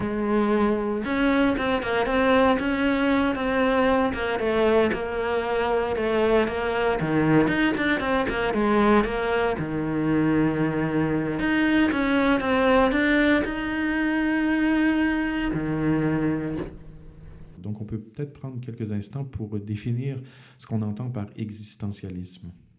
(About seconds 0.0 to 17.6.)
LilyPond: \new Staff \with { instrumentName = "cello" } { \time 4/4 \tempo 4 = 116 gis2 cis'4 c'8 ais8 | c'4 cis'4. c'4. | ais8 a4 ais2 a8~ | a8 ais4 dis4 dis'8 d'8 c'8 |
ais8 gis4 ais4 dis4.~ | dis2 dis'4 cis'4 | c'4 d'4 dis'2~ | dis'2 dis2 | }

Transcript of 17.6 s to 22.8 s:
Donc on peut peut-être prendre quelques instants pour définir ce qu'on entend par existentialisme.